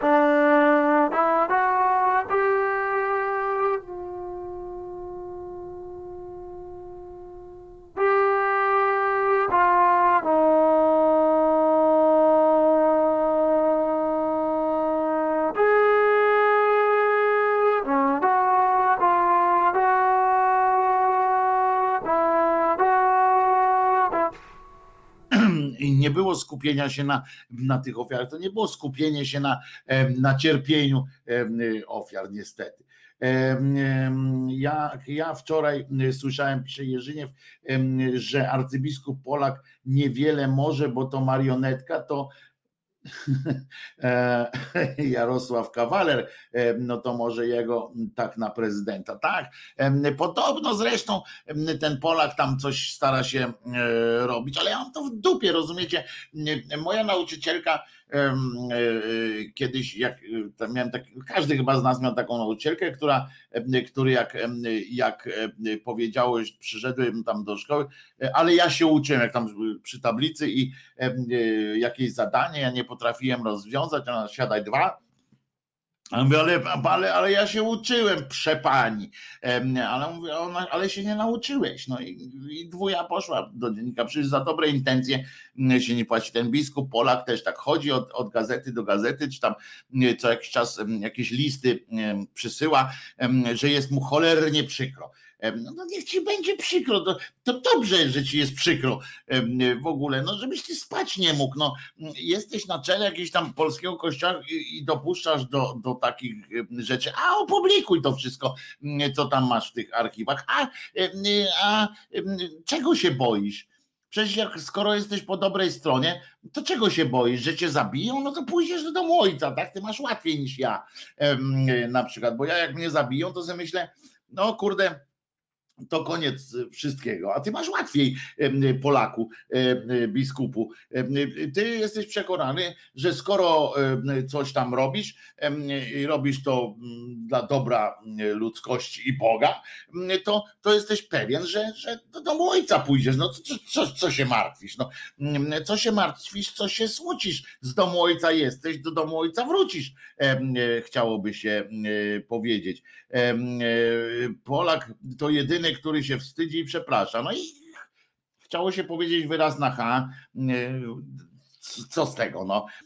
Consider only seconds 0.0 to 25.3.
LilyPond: \new Staff \with { instrumentName = "trombone" } { \time 4/4 \tempo 4 = 79 d'4. e'8 fis'4 g'4~ | g'4 f'2.~ | f'2~ f'8 g'4.~ | g'8 f'4 dis'2~ dis'8~ |
dis'1~ | dis'8 gis'2. cis'8 | fis'4 f'4 fis'2~ | fis'4 e'4 fis'4.~ fis'16 e'16 | }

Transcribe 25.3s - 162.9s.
i nie było skupienia się na, na tych ofiarach, to nie było skupienie się na, na cierpieniu ofiar, niestety. Ja, ja wczoraj słyszałem, pisze Jerzyniew, że arcybiskup Polak niewiele może, bo to marionetka, to Jarosław Kawaler, e, no to może jego tak na prezydenta. Tak, e, podobno zresztą ten Polak tam coś stara się robić, ale ja mam to w dupie, rozumiecie? Moja nauczycielka kiedyś, jak miałem tak, każdy chyba z nas miał taką nauczycielkę, która, który jak, jak powiedziałeś, przyszedłem tam do szkoły, ale ja się uczyłem, jak tam przy tablicy i jakieś zadanie, ja nie potrafiłem rozwiązać, ona siadaj dwa, mówię, ale, ale, ale ja się uczyłem, przepani. Ale mówię, ona, ale się nie nauczyłeś. No i, i dwuja poszła do dziennika. Przecież za dobre intencje mm, się nie płaci. Ten biskup Polak też tak chodzi od, od gazety do gazety, czy tam co jakiś czas jakieś listy przysyła, że jest mu cholernie przykro no, niech ci będzie przykro, to, to dobrze, że ci jest przykro w ogóle, no żebyś ty spać nie mógł, no jesteś na czele jakiegoś tam polskiego kościoła i, i dopuszczasz do, do takich rzeczy, a opublikuj to wszystko, co tam masz w tych archiwach, a, a czego się boisz? Przecież jak skoro jesteś po dobrej stronie, to czego się boisz, że cię zabiją? No to pójdziesz do domu ojca, tak? Ty masz łatwiej niż ja na przykład, bo ja jak mnie zabiją, to sobie myślę, no kurde, to koniec wszystkiego. A ty masz łatwiej, Polaku, biskupu. Ty jesteś przekonany, że skoro coś tam robisz robisz to mm, dla dobra ludzkości i Boga, to, to jesteś pewien, że, że do domu ojca pójdziesz. No co, co, co się martwisz? No, co się martwisz, co się smucisz? Z domu ojca jesteś, do domu ojca wrócisz, chciałoby się powiedzieć. Polak to jedyny jedyny, który się wstydzi i przeprasza. No i chciało się powiedzieć wyraz na H, co z tego, no,